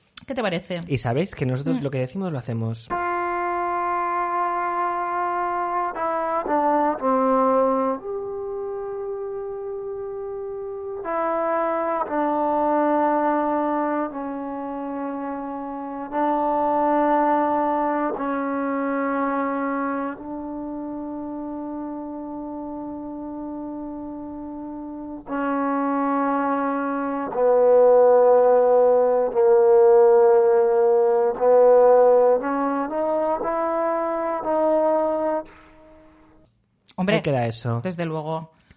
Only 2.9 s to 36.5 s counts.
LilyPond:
\new Staff \with { instrumentName = "trombone" } { \time 4/4 \tempo 4 = 59 f'2. e'8 d'8 | c'4 g'2. | e'4 d'2 cis'4~ | cis'4 d'2 cis'4~ |
cis'4 d'2.~ | d'2 cis'2 | b2 ais2 | b4 cis'8 dis'8 e'4 dis'4 | }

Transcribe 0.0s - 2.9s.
¿Qué te parece? Y sabéis que nosotros lo que decimos lo hacemos.